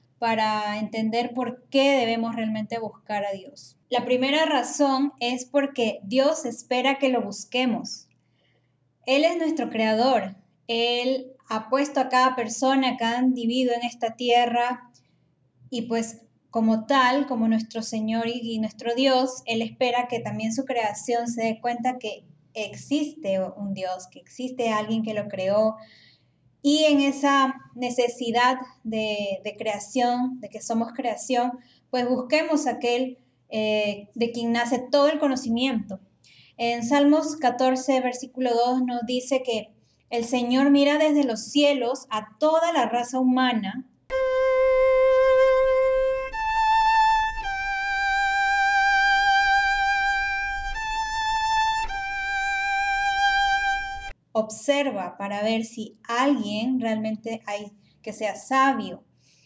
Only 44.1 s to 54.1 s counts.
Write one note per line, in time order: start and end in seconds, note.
44.10 46.32 C5
46.32 47.43 A5
47.43 50.74 G5
50.74 51.85 A5
51.88 54.10 G5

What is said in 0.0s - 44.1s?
para entender por qué debemos realmente buscar a Dios. La primera razón es porque Dios espera que lo busquemos. Él es nuestro creador. Él ha puesto a cada persona, a cada individuo en esta tierra y pues como tal, como nuestro Señor y nuestro Dios, Él espera que también su creación se dé cuenta que existe un Dios, que existe alguien que lo creó. Y en esa necesidad de, creación, de que somos creación, pues busquemos aquel eh, de quien nace todo el conocimiento. En Salmos 14, versículo 2 nos dice que el Señor mira desde los cielos a toda la raza humana,